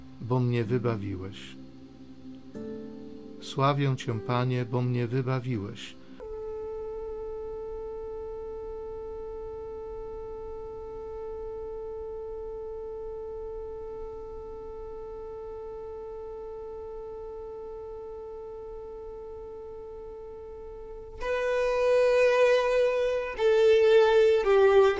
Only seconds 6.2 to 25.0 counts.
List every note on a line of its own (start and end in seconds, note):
6.20 21.20 A4
21.20 23.35 B4
23.37 24.44 A4
24.44 24.97 G4